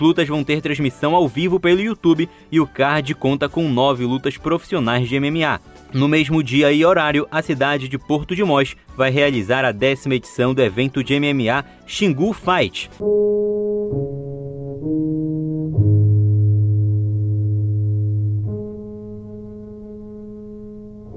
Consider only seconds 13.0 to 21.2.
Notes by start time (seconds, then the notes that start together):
13.00 G#3
13.91 C#3
14.81 D#3
15.76 G#2
18.46 G#3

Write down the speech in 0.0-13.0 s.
lutas vão ter transmissão ao vivo pelo YouTube e o card conta com nove lutas profissionais de MMA. No mesmo dia e horário, a cidade de Porto de Mós vai realizar a décima edição do evento de MMA Xingu Fight,